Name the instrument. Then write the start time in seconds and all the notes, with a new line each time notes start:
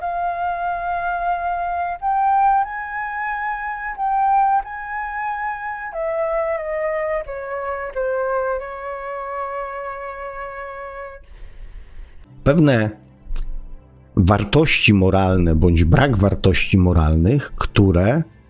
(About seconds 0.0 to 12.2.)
flute
0.00 F5
2.00 G5
2.63 G#5
3.96 G5
4.64 G#5
5.93 E5
6.57 D#5
7.26 C#5
7.94 C5
8.59 C#5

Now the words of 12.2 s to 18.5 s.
pewne wartości moralne bądź brak wartości moralnych, które